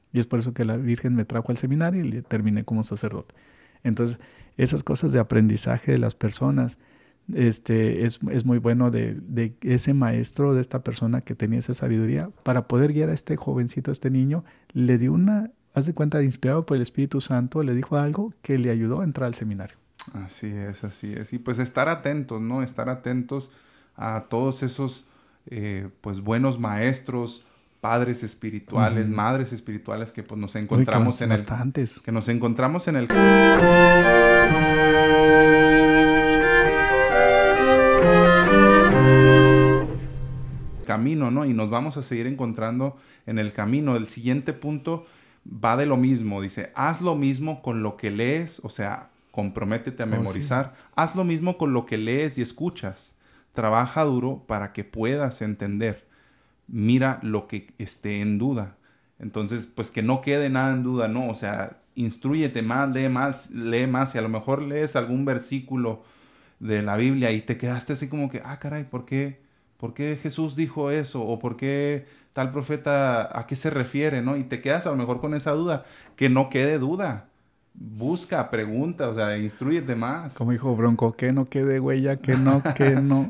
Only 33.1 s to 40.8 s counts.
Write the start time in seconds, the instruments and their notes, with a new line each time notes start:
33.10 double bass G3, cello E4, horn A#4, oboe G5
33.57 double bass F3, cello F4, horn C5, oboe A5
34.02 double bass A#3, horn D5, oboe G5
34.47 double bass D#3, cello D#4, horn A#4
36.42 cello F4
36.64 double bass D#4, cello G4
36.88 horn C5
37.09 double bass B3, horn D5, oboe F5
37.54 double bass C4, horn C5, oboe D#5
37.77 oboe D5
38.01 double bass F3, cello G#4, oboe D#5
38.24 cello F4
38.44 double bass G3, cello D4, horn B4, oboe D5
38.69 cello D#4
38.80 cello F4
38.90 double bass C3, cello D#4, horn G4, oboe C5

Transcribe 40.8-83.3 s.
camino, ¿no? Y nos vamos a seguir encontrando en el camino. El siguiente punto va de lo mismo, dice, haz lo mismo con lo que lees, o sea, comprométete a oh, memorizar, haz lo mismo con lo que lees y escuchas. Trabaja duro para que puedas entender. Mira lo que esté en duda. Entonces, pues que no quede nada en duda, ¿no? O sea, instruyete más, lee más, lee más y a lo mejor lees algún versículo de la Biblia y te quedaste así como que, ah, caray, ¿por qué? ¿Por qué Jesús dijo eso? ¿O por qué tal profeta a qué se refiere? ¿no? Y te quedas a lo mejor con esa duda. Que no quede duda. Busca, pregunta, o sea, instruyete más. Como dijo Bronco, que no quede huella, que no, que no.